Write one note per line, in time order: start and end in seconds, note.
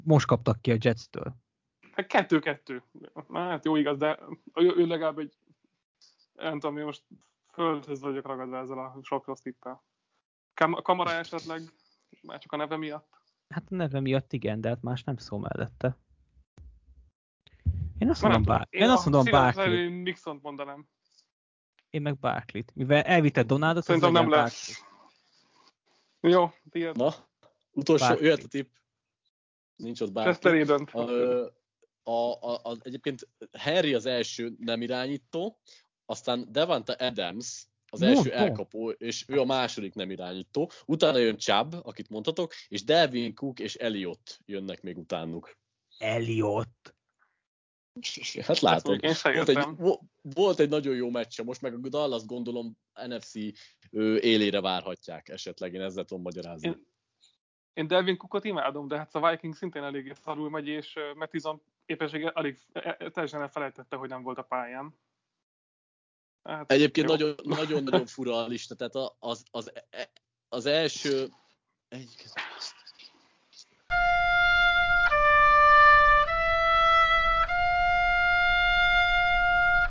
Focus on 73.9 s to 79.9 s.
73.90 75.10 F5
75.10 76.26 D5
76.26 77.46 E5
77.48 79.88 F5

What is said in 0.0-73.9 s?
Most kaptak ki a Jets-től. Hát kettő-kettő. Hát jó igaz, de ő, ő legalább egy, nem tudom, én most földhöz vagyok ragadva ezzel a sok rossz tippel. Kam- Kamara esetleg, már csak a neve miatt. Hát a neve miatt igen, de hát más nem szól mellette. Én azt mondom, bár, én azt mondom Barkley. Mixont mondanám. Én meg Barkley-t. Mivel elvitte Donaldot, Szerintem nem lesz. Jó, tiéd. Na, utolsó, Barkley. jöhet a tipp. Nincs ott bárki. Chester dönt. A, a, a, a, egyébként Harry az első nem irányító, aztán Devante Adams az első elkapó, és ő a második nem irányító. Utána jön Chubb, akit mondhatok, és Delvin Cook és Elliot jönnek még utánuk. Elliot. Hát látod, volt egy, volt egy nagyon jó meccs, most meg a Dallas gondolom NFC ő, élére várhatják esetleg, én ezzel tudom magyarázni. Én- Én Delvin Cookot imádom, de hát a Viking szintén eléggé szarul megy, és ö, Mattison éppenséggel alig e- e- teljesen elfelejtette, hogy nem volt a pályán. Hát, Egyébként jó. nagyon- nagyon-nagyon fura a lista, tehát az, az, e- az első... Egy,